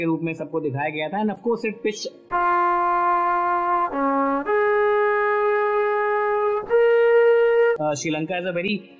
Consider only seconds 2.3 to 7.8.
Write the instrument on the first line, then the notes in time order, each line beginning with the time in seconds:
trombone
2.31 F4
3.91 C#4
4.45 G#4
6.69 A#4